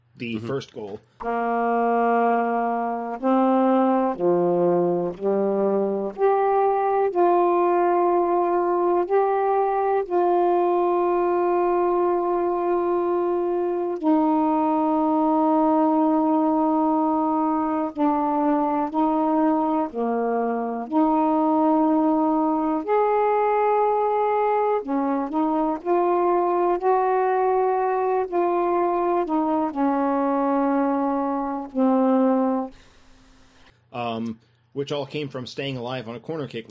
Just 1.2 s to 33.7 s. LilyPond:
\new Staff \with { instrumentName = "saxophone" } { \time 4/4 \tempo 4 = 61 ais2 c'4 f4 | g4 g'4 f'2 | g'4 f'2.~ | f'4 dis'2.~ |
dis'4 d'4 dis'4 ais4 | dis'2 gis'2 | cis'8 dis'8 f'4 fis'4. f'8~ | f'8 dis'8 cis'2 c'4 | }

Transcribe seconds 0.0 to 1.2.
the mm-hmm. first goal,